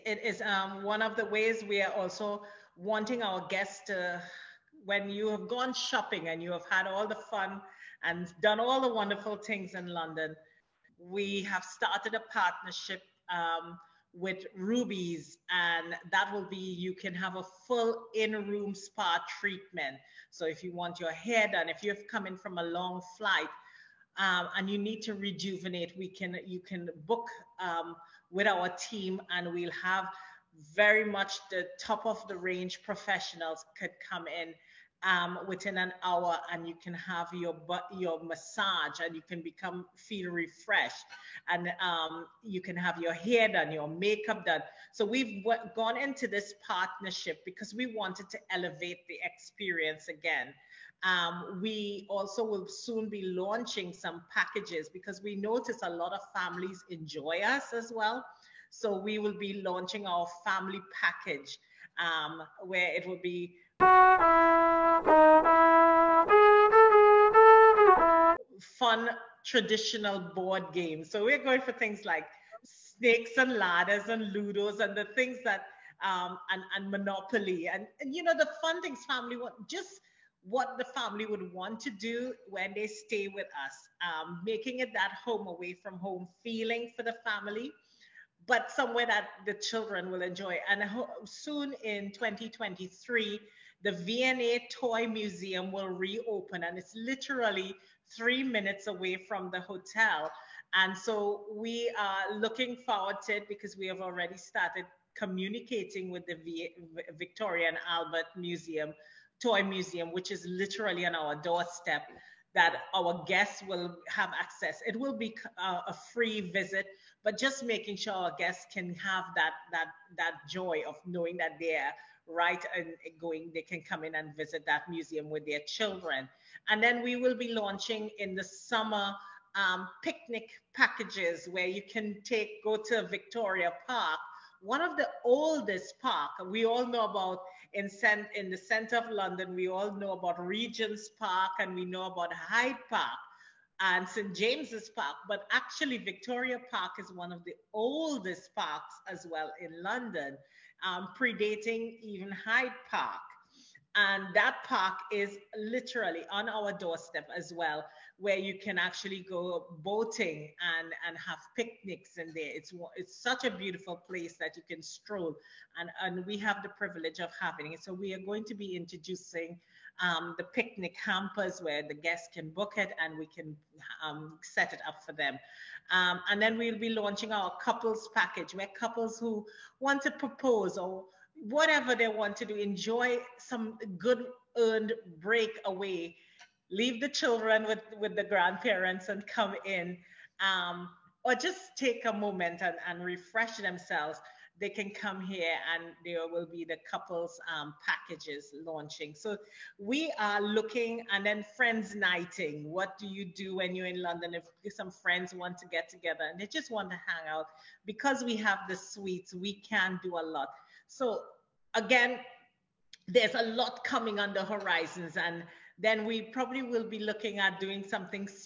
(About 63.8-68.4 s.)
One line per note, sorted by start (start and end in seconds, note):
63.80 64.19 F#4
64.19 65.03 E4
65.08 65.44 D#4
65.44 66.27 E4
66.29 66.70 G#4
66.71 66.90 A4
66.90 67.32 G#4
67.33 67.75 A4
67.76 67.86 G#4
67.86 67.97 F#4
67.98 68.37 E4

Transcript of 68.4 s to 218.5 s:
fun traditional board games. So we're going for things like snakes and ladders and ludos and the things that um, and, and monopoly. And, and you know the fun things family want just what the family would want to do when they stay with us. Um, making it that home away from home feeling for the family but somewhere that the children will enjoy. And soon in 2023 the V&A Toy Museum will reopen, and it's literally three minutes away from the hotel. And so we are looking forward to it because we have already started communicating with the v- Victoria and Albert Museum, Toy Museum, which is literally on our doorstep that our guests will have access. It will be uh, a free visit, but just making sure our guests can have that that that joy of knowing that they're right and going they can come in and visit that museum with their children and then we will be launching in the summer um, picnic packages where you can take go to victoria park one of the oldest park we all know about in, cent- in the center of london we all know about regent's park and we know about hyde park and St. James's Park, but actually Victoria Park is one of the oldest parks as well in London um, predating even Hyde Park. And that park is literally on our doorstep as well, where you can actually go boating and, and have picnics in there. It's, it's such a beautiful place that you can stroll. And, and we have the privilege of having it. So we are going to be introducing um, the picnic hampers where the guests can book it and we can um, set it up for them. Um, and then we'll be launching our couples package where couples who want to propose or whatever they want to do, enjoy some good earned break away, leave the children with, with the grandparents and come in. Um, or just take a moment and, and refresh themselves they can come here and there will be the couples um, packages launching. So we are looking and then friends nighting. What do you do when you're in London if some friends want to get together and they just want to hang out? Because we have the suites, we can do a lot. So again, there's a lot coming on the horizons and then we probably will be looking at doing something